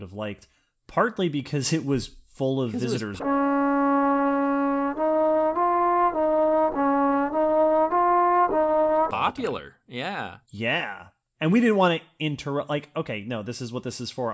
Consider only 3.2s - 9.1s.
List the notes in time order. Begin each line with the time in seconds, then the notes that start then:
3.20 C#4
4.96 D#4
5.54 F4
6.13 D#4
6.74 C#4
7.32 D#4
7.90 F4
8.51 D#4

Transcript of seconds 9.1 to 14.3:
all the time. popular. Yeah. Yeah. And we didn't want to interrupt, like, okay, no, this is what this is for.